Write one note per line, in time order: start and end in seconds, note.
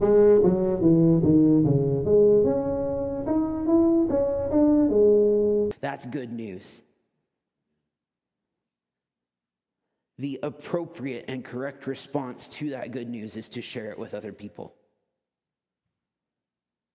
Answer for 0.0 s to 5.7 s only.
0.00 0.41 G#3
0.43 0.81 F#3
0.81 1.21 E3
1.23 1.64 D#3
1.64 2.04 C#3
2.04 2.44 G#3
2.44 3.25 C#4
3.26 3.66 D#4
3.66 4.07 E4
4.09 4.50 C#4
4.51 4.89 D4
4.89 5.71 G#3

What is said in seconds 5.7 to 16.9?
That's good news. The appropriate and correct response to that good news is to share it with other people.